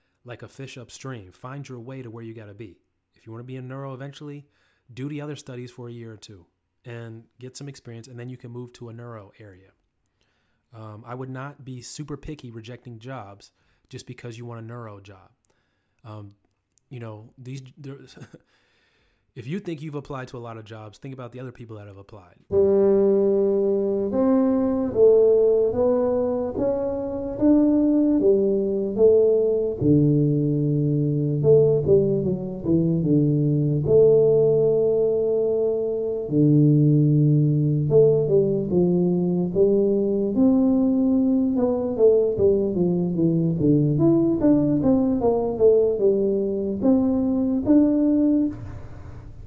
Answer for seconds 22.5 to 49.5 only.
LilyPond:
\new Staff \with { instrumentName = "tuba" } { \time 4/4 \tempo 4 = 74 g2 c'4 a4 | b4 cis'4 d'4 g4 | a4 d2 a8 g8 | fis8 e8 d4 a2~ |
a4 d2 a8 g8 | f4 g4 c'4. b8 | a8 g8 f8 e8 d8 e'8 d'8 c'8 | ais8 a8 g4 c'4 d'4 | }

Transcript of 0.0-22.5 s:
like a fish upstream. Find your way to where you got to be. If you want to be a neuro eventually, do the other studies for a year or two and get some experience and then you can move to a neuro area. Um, I would not be super picky rejecting jobs just because you want a neuro job. Um, you know, these if you think you've applied to a lot of jobs, think about the other people that have applied.